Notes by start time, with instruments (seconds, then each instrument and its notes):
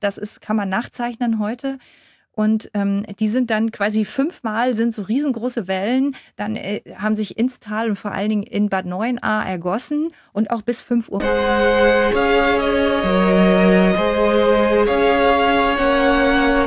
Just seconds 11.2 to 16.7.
11.20 cello G#3, viola G#4, violin C5 F#5
12.11 cello C#4, violin C#5 F5
12.58 violin D#5
13.03 cello F#3, viola A#4
13.96 cello G#3, viola G#4, violin C5
14.86 cello C#4, violin C#5 F5
15.76 cello A#3, viola C#4, violin F#5